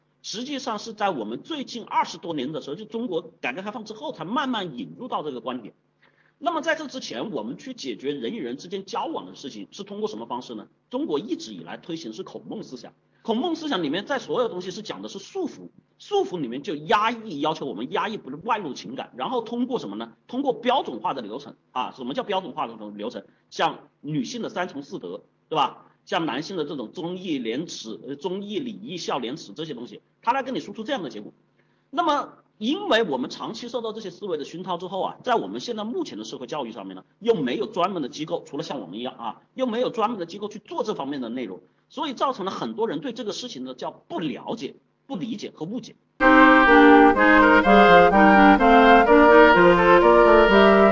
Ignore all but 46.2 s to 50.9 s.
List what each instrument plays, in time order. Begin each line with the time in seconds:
46.20 bassoon C4, clarinet D#4, oboe G4, flute C5
46.65 bassoon A#3, clarinet D4, flute G4
47.14 bassoon G#3, clarinet D#4, oboe G#4, flute C5
47.41 oboe A#4
47.62 bassoon G3, clarinet G#4, oboe C5, flute F5
47.87 bassoon F3
48.10 bassoon G3, clarinet D#4, oboe A#4, flute G5
48.34 clarinet D4
48.57 bassoon A3, clarinet C4, oboe C5, flute F5
49.05 bassoon A#3, clarinet D4, oboe A#4, flute D5
49.28 clarinet D#4
49.53 bassoon F3, clarinet F4, flute C5
49.76 oboe A4
50.01 bassoon A#3, oboe A#4, flute D5
50.25 bassoon A3
50.47 bassoon G3, clarinet G4, flute E5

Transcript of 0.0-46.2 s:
实际上是在我们最近二十多年的时候，就中国改革开放之后才慢慢引入到这个观点。那么在这之前，我们去解决人与人之间交往的事情是通过什么方式呢？中国一直以来推行是孔孟思想。孔孟思想里面，在所有东西是讲的是束缚，束缚里面就压抑，要求我们压抑不是外露情感，然后通过什么呢？通过标准化的流程啊，什么叫标准化的这种流程？像女性的三从四德，对吧？像男性的这种忠义廉耻，呃，忠义礼义孝廉耻这些东西，他来跟你输出这样的结果。那么，因为我们长期受到这些思维的熏陶之后啊，在我们现在目前的社会教育上面呢，又没有专门的机构，除了像我们一样啊，又没有专门的机构去做这方面的内容。所以造成了很多人对这个事情的叫不了解、不理解和误解，